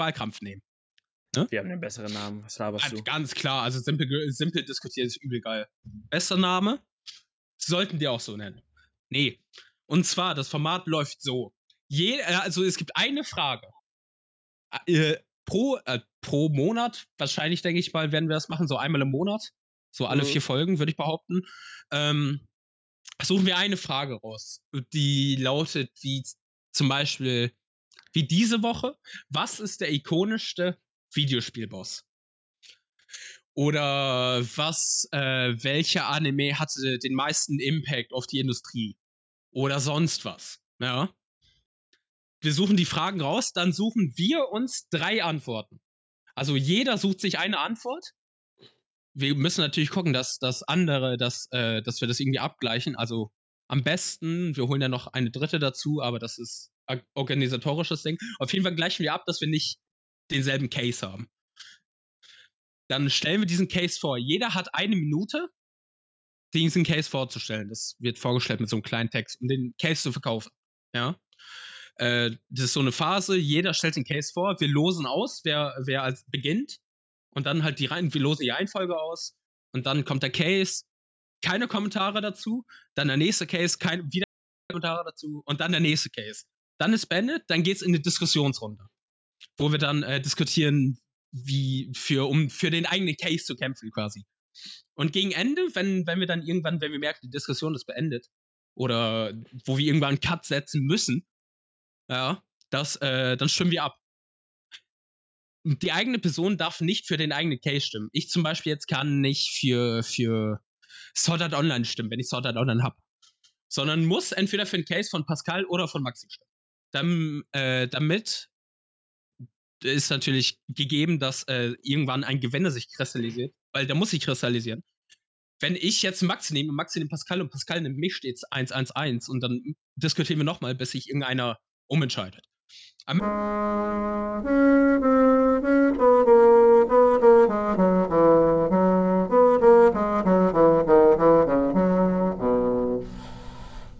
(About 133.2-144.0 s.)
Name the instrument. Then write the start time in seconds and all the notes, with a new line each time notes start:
bassoon
133.20 G#3
134.42 C#4
135.00 C4
135.61 C#4
135.97 B3
136.24 A#3
136.88 B3
137.20 A#3
137.47 G#3
137.76 F#3
138.09 E3
138.69 F#3
139.28 B3
139.60 A#3
139.93 G#3
140.24 F#3
140.52 E3
140.86 D#3
141.17 E3
141.45 C#3
141.73 F#3
142.38 B2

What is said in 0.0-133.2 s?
Wahlkrampf nehmen. Wir haben den besseren Namen. Was laberst Also du? ganz klar, also simpel, simpel diskutiert ist übel geil. Bester Name? Sollten die auch so nennen. Nee. Und zwar, das Format läuft so. Je, äh, also es gibt eine Frage. Äh, pro, äh, pro Monat, wahrscheinlich denke ich mal, werden wir das machen, so einmal im Monat. So alle Mhm. vier Folgen, würde ich behaupten. Ähm, suchen wir eine Frage raus. Die lautet wie zum Beispiel, wie diese Woche, was ist der ikonischste Videospielboss? Oder was, äh, welcher Anime hatte den meisten Impact auf die Industrie? Oder sonst was. Ja. Wir suchen die Fragen raus, dann suchen wir uns drei Antworten. Also jeder sucht sich eine Antwort. Wir müssen natürlich gucken, dass das andere, dass, äh, dass wir das irgendwie abgleichen. Also am besten, wir holen ja noch eine dritte dazu, aber das ist organisatorisches Ding. Auf jeden Fall gleichen wir ab, dass wir nicht denselben Case haben. Dann stellen wir diesen Case vor. Jeder hat eine Minute, diesen Case vorzustellen. Das wird vorgestellt mit so einem kleinen Text, um den Case zu verkaufen. Ja. Äh, das ist so eine Phase, jeder stellt den Case vor, wir losen aus, wer, wer als beginnt. Und dann halt die rein, wir losen die Reihenfolge aus. Und dann kommt der Case, keine Kommentare dazu. Dann der nächste Case, keine, wieder Kommentare dazu. Und dann der nächste Case. Dann ist beendet, dann geht's in eine Diskussionsrunde. Wo wir dann äh, diskutieren, wie für, um für den eigenen Case zu kämpfen, quasi. Und gegen Ende, wenn, wenn wir dann irgendwann, wenn wir merken, die Diskussion ist beendet, oder wo wir irgendwann einen Cut setzen müssen, ja, das, äh, dann stimmen wir ab. Die eigene Person darf nicht für den eigenen Case stimmen. Ich zum Beispiel jetzt kann nicht für, für Sword Art Online stimmen, wenn ich Sword Art Online hab. Sondern muss entweder für den Case von Pascal oder von Maxi stimmen. Dann, äh, damit ist natürlich gegeben, dass äh, irgendwann ein Gewinner sich kristallisiert, weil der muss sich kristallisieren. Wenn ich jetzt Max nehme, Max nimmt Pascal und Pascal nimmt mich, steht's 1-1-1 und dann diskutieren wir nochmal, bis sich irgendeiner umentscheidet. Am